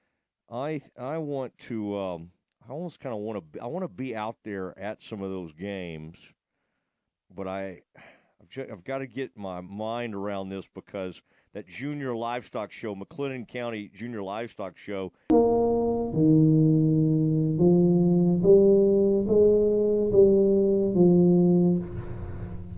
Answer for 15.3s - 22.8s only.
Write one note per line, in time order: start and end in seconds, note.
15.30 16.13 A#3
16.13 17.58 D#3
17.58 18.41 F3
18.42 19.26 G3
19.27 20.11 G#3
20.12 20.94 G3
20.94 21.78 F3